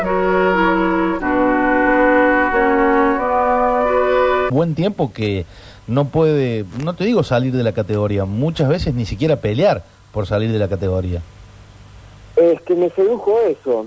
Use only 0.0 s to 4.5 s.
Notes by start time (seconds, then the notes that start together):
0.00 F#3 F#4 A#4 C#5
0.52 E4
1.19 B2 D4 F#4 B4
1.84 B3
2.51 A#3 C#4 C#5
3.16 B3 D5
3.85 F#4 B4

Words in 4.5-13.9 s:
buen tiempo que no puede, no te digo salir de la categoría, muchas veces ni siquiera pelear por salir de la categoría. Es que me sedujo eso.